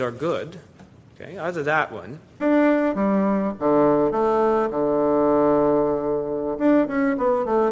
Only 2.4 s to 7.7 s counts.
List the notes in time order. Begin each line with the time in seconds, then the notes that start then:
2.40 D4
2.95 G3
3.59 D3
4.11 A3
4.70 D3
6.58 D4
6.87 C#4
7.17 B3
7.45 A3